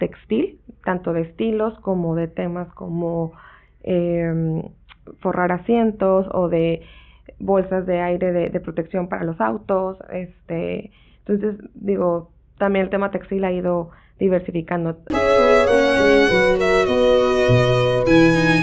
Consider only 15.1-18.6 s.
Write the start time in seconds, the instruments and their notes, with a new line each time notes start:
15.10 tuba C#4, viola G#4, horn C#5, violin E5
15.37 tuba B3
15.66 tuba A#3, viola C#4, violin F#5
15.98 tuba G#3
16.27 tuba F#3, viola F#4, horn B4
16.57 horn A#4, violin E5
16.85 tuba B3, horn B4, violin D#5
17.48 tuba B2
18.06 tuba E3, viola E4, violin G#5
18.33 viola D#4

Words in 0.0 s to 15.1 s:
textil, tanto de estilos como de temas como eh, forrar asientos o de bolsas de aire de, de, protección para los autos, este, entonces digo, también el tema textil ha ido diversificando.